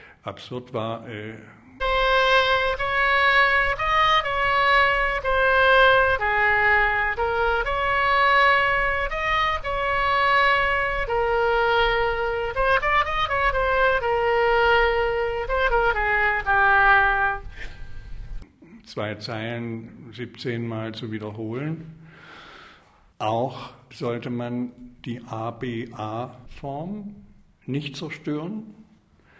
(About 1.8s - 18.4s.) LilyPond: \new Staff \with { instrumentName = "oboe" } { \time 4/4 \tempo 4 = 123 c''2 cis''2 | dis''4 cis''2 c''4~ | c''4 gis'2 ais'4 | cis''2. dis''4 |
cis''2. ais'4~ | ais'2 c''8 d''8 dis''8 cis''8 | c''4 ais'2. | c''8 ais'8 gis'4 g'2 | }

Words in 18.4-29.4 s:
zwei Zeilen 17 Mal zu wiederholen. Auch sollte man die ABA-Form nicht zerstören.